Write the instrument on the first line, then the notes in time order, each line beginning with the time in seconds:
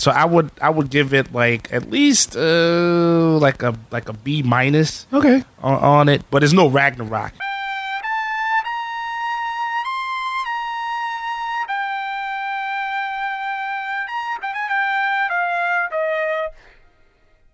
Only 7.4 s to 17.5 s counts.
trumpet
7.40 G5
8.02 A5
8.64 A#5
9.84 C6
10.45 A#5
11.67 G5
14.07 A#5
14.41 G5
14.53 G#5
14.69 G5
15.29 F5
15.91 D#5